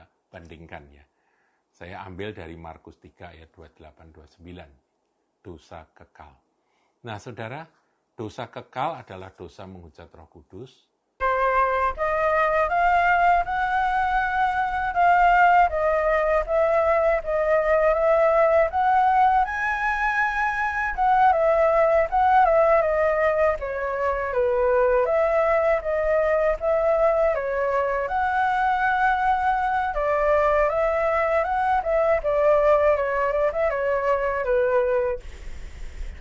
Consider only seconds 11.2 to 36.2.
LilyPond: \new Staff \with { instrumentName = "flute" } { \time 4/4 \tempo 4 = 80 c''4 dis''4 f''4 fis''4~ | fis''4 f''4 dis''4 e''4 | dis''4 e''4 fis''4 gis''4~ | gis''4 fis''8 e''4 fis''8 e''8 dis''8~ |
dis''8 cis''4 b'4 e''4 dis''8~ | dis''8 e''4 cis''4 fis''4.~ | fis''4 d''4 e''4 fis''8 e''8 | d''4 cis''8 d''16 e''16 cis''4 b'4 | }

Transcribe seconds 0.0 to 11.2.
bandingkan ya. Saya ambil dari Markus 3 ayat 28-29, dosa kekal. Nah, saudara, dosa kekal adalah dosa menghujat Roh Kudus.